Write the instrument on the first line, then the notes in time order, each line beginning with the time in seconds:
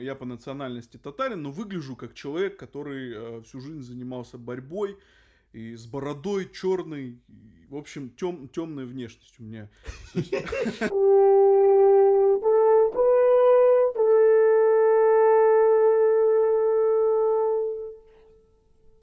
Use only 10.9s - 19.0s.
horn
10.90 G4
12.42 A4
12.94 B4
13.95 A4